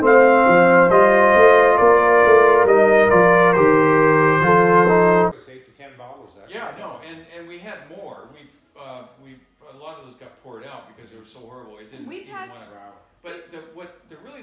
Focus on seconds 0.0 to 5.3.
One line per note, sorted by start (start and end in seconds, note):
0.00 0.45 A3
0.00 0.89 C4
0.00 1.76 C5
0.00 0.90 F5
0.47 0.89 F3
0.89 1.33 G3
0.89 2.67 F4
0.89 1.77 D#5
1.35 1.79 A3
1.77 2.24 A#3
1.77 4.42 A#4
1.77 2.65 D5
2.24 2.64 A3
2.64 3.08 G3
2.64 3.10 D#4
2.64 3.10 D#5
3.10 3.56 F3
3.10 3.54 F4
3.10 3.53 D5
3.53 4.40 D#3
3.53 4.42 G4
3.53 5.29 C5
4.40 5.29 F3
4.40 4.86 F4
4.40 5.31 A4
4.88 5.31 D#4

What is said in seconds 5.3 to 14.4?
us eight to ten bottles. That Yeah, night. no, and, and we had more. We've uh, we a lot of those got poured out because they were so horrible. It didn't We've even had- want to. Wow. But the, what the really